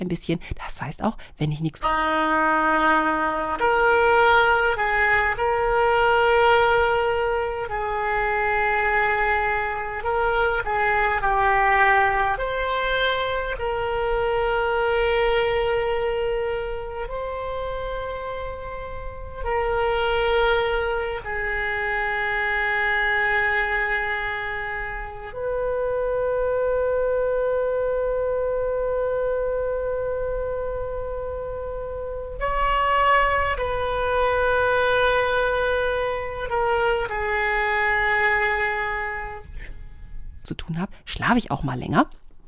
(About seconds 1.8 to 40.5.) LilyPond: \new Staff \with { instrumentName = "oboe" } { \time 4/4 \tempo 4 = 51 dis'4. ais'4 gis'8 ais'4~ | ais'4 gis'2 ais'8 gis'8 | g'4 c''4 ais'2~ | ais'4 c''2 ais'4~ |
ais'8 gis'2.~ gis'8 | b'1~ | b'2 cis''4 b'4~ | b'4. ais'8 gis'2 | }